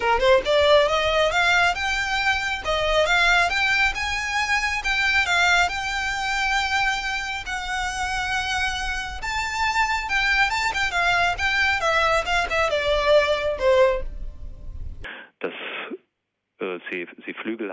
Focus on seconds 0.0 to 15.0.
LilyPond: \new Staff \with { instrumentName = "violin" } { \time 4/4 \tempo 4 = 137 ais'8 c''8 d''4 dis''4 f''4 | g''2 dis''4 f''4 | g''4 gis''2 g''4 | f''4 g''2.~ |
g''4 fis''2.~ | fis''4 a''2 g''4 | a''8 g''8 f''4 g''4 e''4 | f''8 e''8 d''2 c''4 | }